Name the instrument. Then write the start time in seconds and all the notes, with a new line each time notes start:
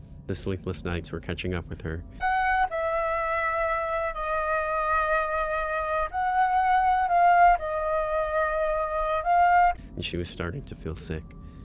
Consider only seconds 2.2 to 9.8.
flute
2.20 F#5
2.69 E5
4.14 D#5
6.10 F#5
7.08 F5
7.58 D#5
9.23 F5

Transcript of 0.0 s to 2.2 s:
The sleepless nights were catching up with her,